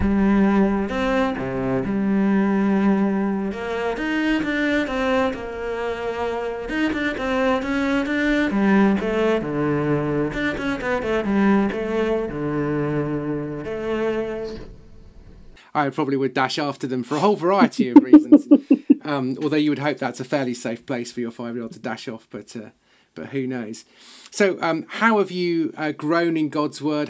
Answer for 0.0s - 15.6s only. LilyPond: \new Staff \with { instrumentName = "cello" } { \time 4/4 \tempo 4 = 132 g2 c'4 c4 | g2.~ g8. ais16~ | ais8. dis'4 d'4 c'4 ais16~ | ais2~ ais8. dis'8 d'8 c'16~ |
c'8. cis'4 d'4 g4 a16~ | a8. d2 d'8 cis'8 b16~ | b16 a8 g4 a4~ a16 d4~ | d2 a2 | }